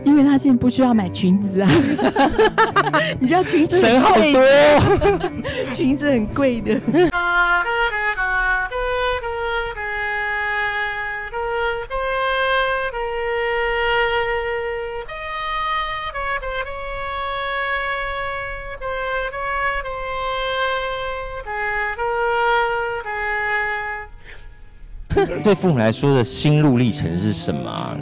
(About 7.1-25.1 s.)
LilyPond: \new Staff \with { instrumentName = "oboe" } { \time 4/4 \tempo 4 = 113 f'4 ais'8 gis'8 fis'4 b'4 | ais'4 gis'2. | ais'4 c''2 ais'4~ | ais'2. dis''4~ |
dis''4 cis''8 c''8 cis''2~ | cis''2 c''4 cis''4 | c''2. gis'4 | ais'2 gis'2 | }